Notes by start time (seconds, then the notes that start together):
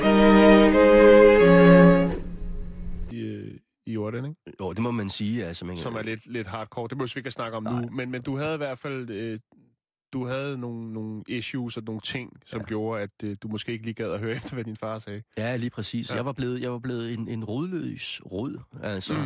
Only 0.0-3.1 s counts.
0.00 G3 D#4 A#4 D#5
0.71 G#3 G#4 C5
1.39 F3 C#4 C#5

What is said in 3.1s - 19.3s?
i, øh, i Jordan, ikke? Jo, det må man sige. Altså, man, Som er lidt, lidt hardcore. Det må vi ikke snakke om Nej. nu. Men, men du havde i hvert fald... Øh, du havde nogle, nogle issues og nogle ting, som ja. gjorde, at øh, du måske ikke lige gad at høre efter, hvad din far sagde. Ja, lige præcis. Ja. Jeg var blevet, jeg var blevet en, en rodløs rod, altså.